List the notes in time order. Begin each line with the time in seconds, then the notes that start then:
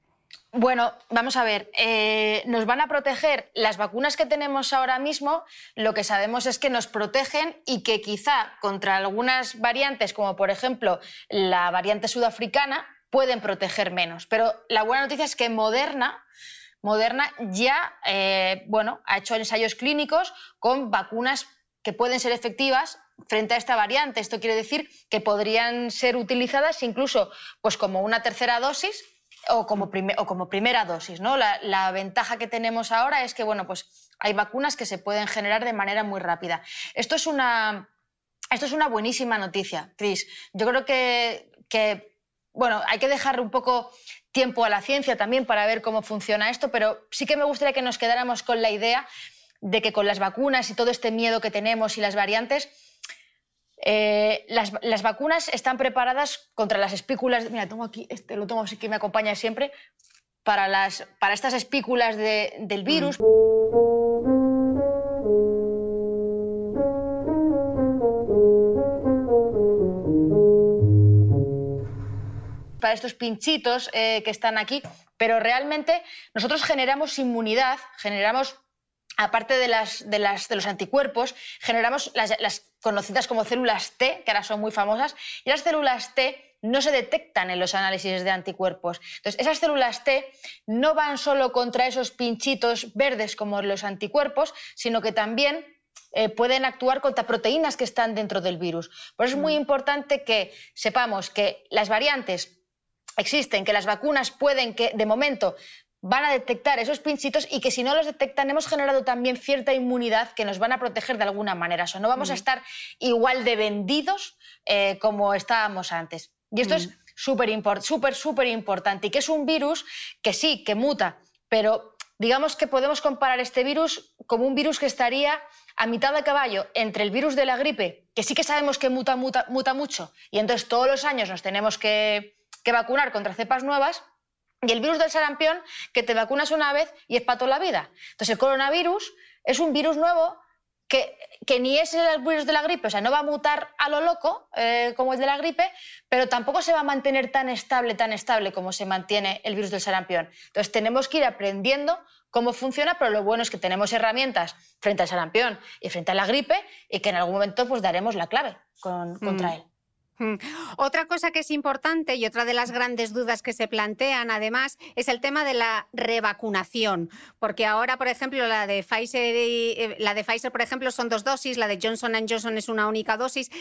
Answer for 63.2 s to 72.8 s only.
63.20 A3
63.72 A#3
64.24 C4
64.75 C#4
65.22 G#3
66.74 C#4
67.27 D#4
67.50 C#4
67.75 C4
68.00 A#3
68.28 G#3
68.75 C#4
69.04 C4
69.27 A#3
69.53 G#3
69.79 F#3
70.05 D#3
70.29 G#3
70.79 G#2
71.30 C#3